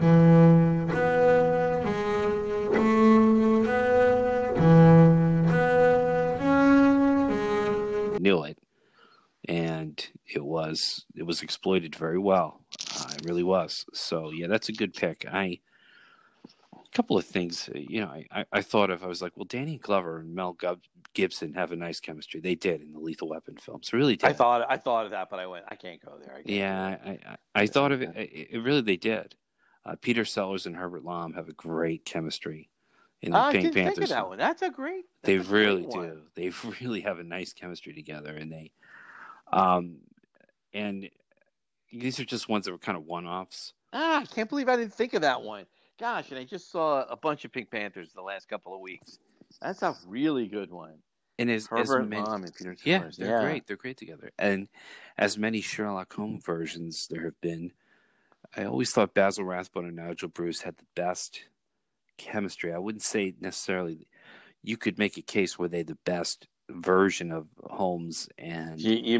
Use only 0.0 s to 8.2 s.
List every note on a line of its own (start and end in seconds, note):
0.00 0.91 E3
0.93 1.84 B3
1.84 2.75 G#3
2.77 3.66 A3
3.66 4.57 B3
4.58 5.49 E3
5.50 6.38 B3
6.38 7.29 C#4
7.29 8.18 G#3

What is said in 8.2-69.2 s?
knew it, and it was it was exploited very well. Uh, it really was. So yeah, that's a good pick. I a couple of things, uh, you know, I, I, thought of. I was like, well, Danny Glover and Mel Gibson have a nice chemistry. They did in the Lethal Weapon films. Really did. I thought I thought of that, but I went, I can't go there. I can't Yeah. I, I, I thought of it, it. It really they did. Uh, Peter Sellers and Herbert Lom have a great chemistry in the I Pink didn't Panthers. think of that one. That's a great. They that's a great really one. do. They really have a nice chemistry together, and they, um, and these are just ones that were kind of one-offs. Ah, I can't believe I didn't think of that one. Gosh, and I just saw a bunch of Pink Panthers the last couple of weeks. That's a really good one. And as, as Herbert many, Lom and Peter yeah, Sellers. they're great. They're great together. And as many Sherlock Holmes versions there have been, I always thought Basil Rathbone and Nigel Bruce had the best chemistry. I wouldn't say necessarily. You could make a case where they the best version of Holmes and You, you